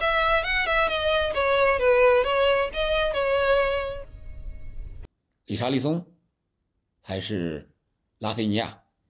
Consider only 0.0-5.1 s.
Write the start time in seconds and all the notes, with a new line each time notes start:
0.00 E5
0.43 F#5
0.66 E5
0.88 D#5
1.34 C#5
1.79 B4
2.24 C#5
2.73 D#5
3.13 C#5